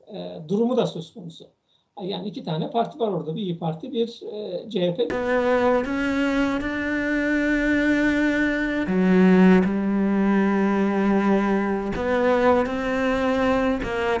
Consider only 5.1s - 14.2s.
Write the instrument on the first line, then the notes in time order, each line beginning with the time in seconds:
cello
5.10 B3
5.84 C#4
6.61 D4
8.87 F#3
9.64 G3
11.95 B3
12.66 C4
13.83 A#3